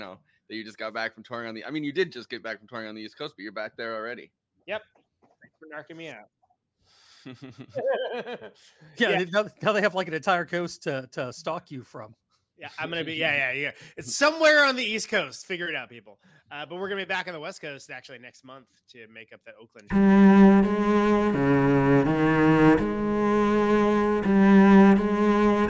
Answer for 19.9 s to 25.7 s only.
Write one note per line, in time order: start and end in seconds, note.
19.91 20.63 G3
20.63 21.34 G#3
21.34 22.05 C#3
22.05 22.78 D#3
22.78 24.23 G#3
24.24 24.96 G3
24.96 25.69 G#3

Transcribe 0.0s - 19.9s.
know that you just got back from touring on the. I mean, you did just get back from touring on the East Coast, but you're back there already. Yep. Thanks for narking me out. Yeah, Yeah. Now, now they have like an entire coast to, to stalk you from. Yeah, I'm gonna be. Yeah, yeah, yeah. It's somewhere on the East Coast. Figure it out, people. Uh, but we're gonna be back on the West Coast actually next month to make up that Oakland